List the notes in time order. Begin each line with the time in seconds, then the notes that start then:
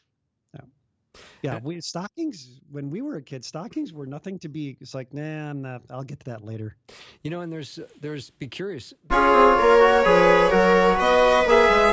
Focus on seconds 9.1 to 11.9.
9.10 C#4 F4 G#4 C#5
9.32 C4
9.57 A#3 A#4
9.80 F#4
10.04 F3 G#4 B4
10.50 F#3 F#4 A#4
10.95 B3 B4 D#5
11.45 A#3 G#4 E5
11.69 G#3